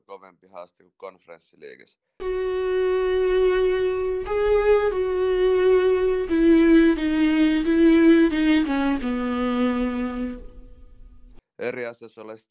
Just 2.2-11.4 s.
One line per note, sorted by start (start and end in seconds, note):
2.20 4.25 F#4
4.26 4.91 G#4
4.91 6.27 F#4
6.29 6.96 E4
6.96 7.64 D#4
7.65 8.31 E4
8.31 8.65 D#4
8.65 8.99 C#4
9.02 10.38 B3